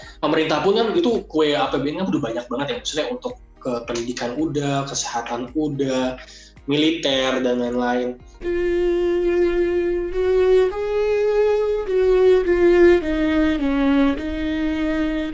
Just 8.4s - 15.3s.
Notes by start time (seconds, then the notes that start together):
8.43 F4
10.12 F#4
10.71 G#4
11.86 F#4
12.44 F4
13.02 D#4
13.58 C#4
14.16 D#4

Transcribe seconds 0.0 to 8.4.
pemerintah pun kan itu kue APBN kan udah banyak banget ya maksudnya untuk ke pendidikan udah, kesehatan udah, militer dan lain-lain.